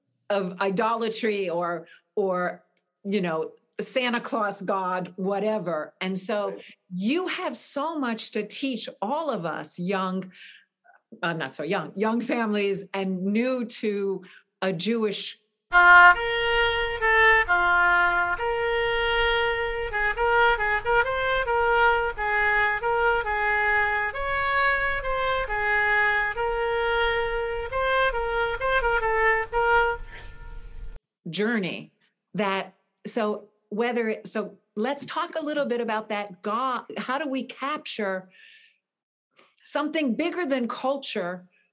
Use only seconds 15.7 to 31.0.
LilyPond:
\new Staff \with { instrumentName = "oboe" } { \time 4/4 \tempo 4 = 135 f'4 ais'2 a'4 | f'2 ais'2~ | ais'4. gis'8 ais'4 gis'8 ais'8 | c''4 ais'4. gis'4. |
ais'4 gis'2 cis''4~ | cis''4 c''4 gis'2 | ais'2. c''4 | ais'4 c''8 ais'8 a'4 ais'4 | }